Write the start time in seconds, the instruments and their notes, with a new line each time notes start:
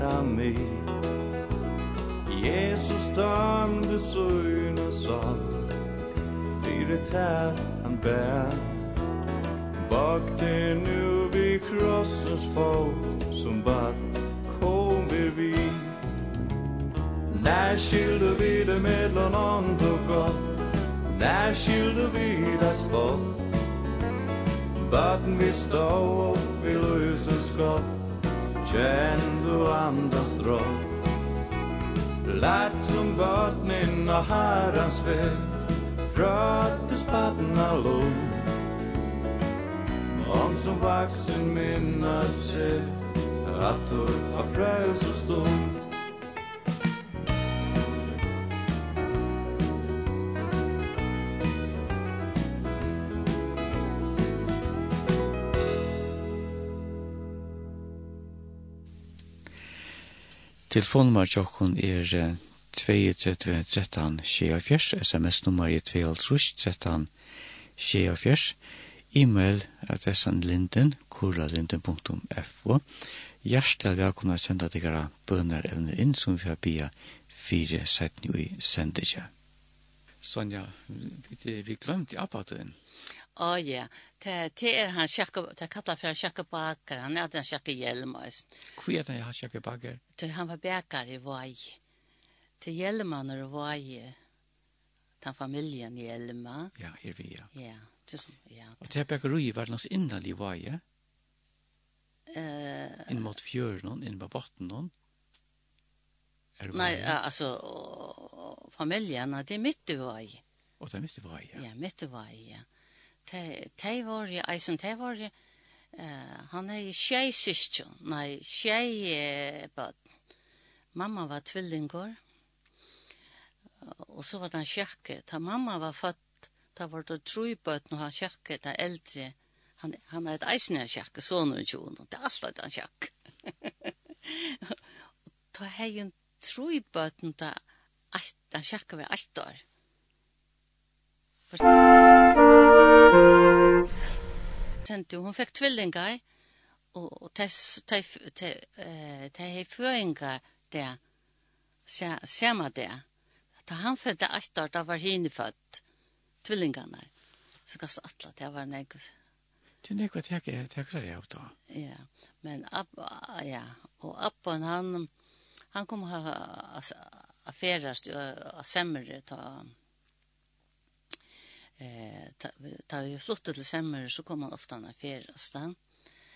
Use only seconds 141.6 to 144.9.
141.60 clarinet C4, bassoon F4, oboe A4, flute F5
142.34 bassoon A#3, clarinet D4, oboe A#4, flute D5
142.73 clarinet D#4
143.10 bassoon F3, clarinet F4, flute C5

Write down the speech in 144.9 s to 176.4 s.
sent jo, hun fikk tvillingar, og og og tæs tæ tæ tæ hei føringar der sjá sjá der ta han fødde eitt år da var hin født tvillingarna så gass atla det var nei Det er nekva tek jeg, tek seg av da. Ja, men Abba, ja, og Abban han, han kom ha affærast og semmere ta, eh, ta, ta vi flyttet til semmere så kom han ofte han affærast han.